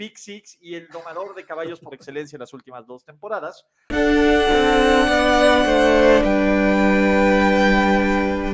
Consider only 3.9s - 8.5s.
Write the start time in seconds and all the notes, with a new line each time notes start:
3.90 D4 A4 F#5
4.53 C4
5.06 B3 D5
5.65 A3 C5
6.23 G3 B4 G5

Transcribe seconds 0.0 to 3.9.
Pick Six y el domador de caballos por excelencia en las últimas dos temporadas.